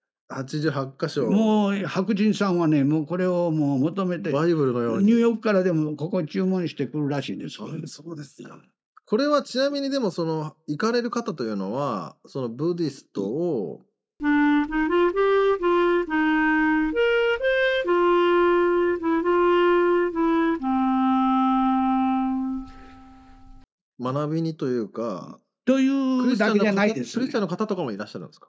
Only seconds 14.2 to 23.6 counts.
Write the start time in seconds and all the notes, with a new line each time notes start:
14.20 D4
14.68 D#4
14.88 F4
15.13 G4
15.59 F4
16.07 D#4
16.93 A#4
17.39 C5
17.84 F4
18.99 E4
19.22 F4
20.11 E4
20.59 C4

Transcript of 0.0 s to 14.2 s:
88箇所、もう白人さんはね、もうこれをもう求めて、バイブルのように。ニューヨークからでもここ注文してくるらしいです。そうですよ。これはちなみにでもその行かれる方というのはそのブディストを